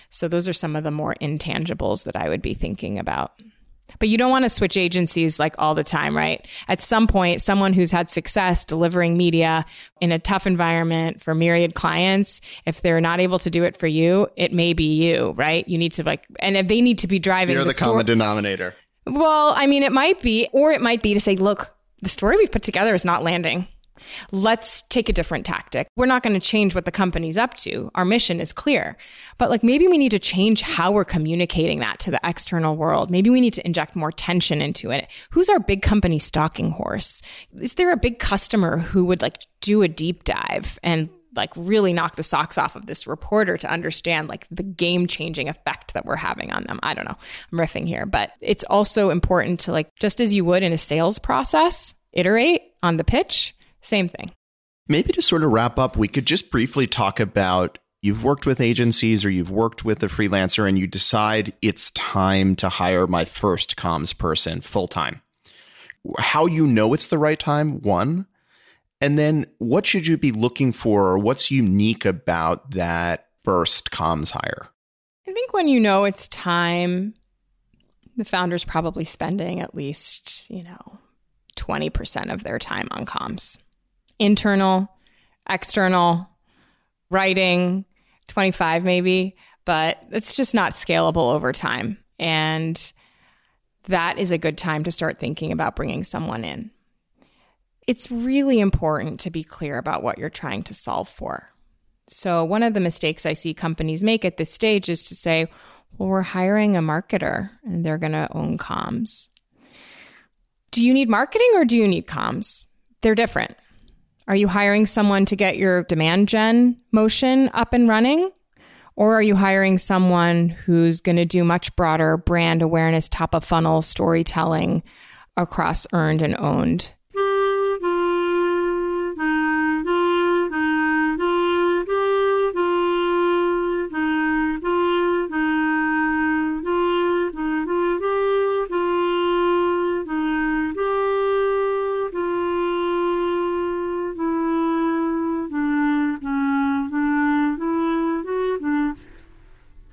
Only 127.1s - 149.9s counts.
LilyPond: \new Staff \with { instrumentName = "clarinet" } { \time 4/4 \tempo 4 = 88 g'4 f'2 dis'4 | f'4 dis'4 f'4 g'4 | f'2 dis'4 f'4 | dis'2 f'4 dis'8 f'8 |
g'4 f'2 dis'4 | g'2 f'2~ | f'4 e'2 d'4 | cis'4 d'4 e'4 fis'8 d'8 | }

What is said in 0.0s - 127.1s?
So those are some of the more intangibles that I would be thinking about. But you don't want to switch agencies like all the time, right? At some point, someone who's had success delivering media in a tough environment for myriad clients, if they're not able to do it for you, it may be you, right? You need to like, and if they need to be driving, you're the, the common denominator. Well, I mean, it might be, or it might be to say, look, the story we've put together is not landing. Let's take a different tactic. We're not going to change what the company's up to. Our mission is clear. But like maybe we need to change how we're communicating that to the external world. Maybe we need to inject more tension into it. Who's our big company stalking horse? Is there a big customer who would like do a deep dive and like really knock the socks off of this reporter to understand like the game changing effect that we're having on them. I don't know. I'm riffing here, but it's also important to like, just as you would in a sales process, iterate on the pitch, same thing. Maybe to sort of wrap up, we could just briefly talk about you've worked with agencies or you've worked with a freelancer and you decide it's time to hire my first comms person full time. How you know it's the right time, one. And then what should you be looking for or what's unique about that first comms hire? I think when you know it's time, the founder's probably spending at least, you know, 20% of their time on comms. Internal, external, writing, 25 maybe, but it's just not scalable over time. And that is a good time to start thinking about bringing someone in it's really important to be clear about what you're trying to solve for. So, one of the mistakes I see companies make at this stage is to say, well, we're hiring a marketer and they're going to own comms. Do you need marketing or do you need comms? They're different. Are you hiring someone to get your demand gen motion up and running? Or are you hiring someone who's going to do much broader brand awareness, top of funnel storytelling across earned and owned